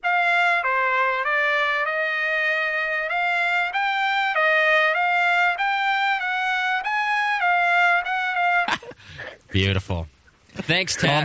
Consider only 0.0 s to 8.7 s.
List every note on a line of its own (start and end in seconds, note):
0.03 0.63 F5
0.63 1.24 C5
1.24 1.85 D5
1.85 3.09 D#5
3.09 3.71 F5
3.73 4.35 G5
4.35 4.94 D#5
4.94 5.56 F5
5.58 6.20 G5
6.20 6.82 F#5
6.84 7.40 G#5
7.40 8.02 F5
8.04 8.35 F#5
8.35 8.66 F5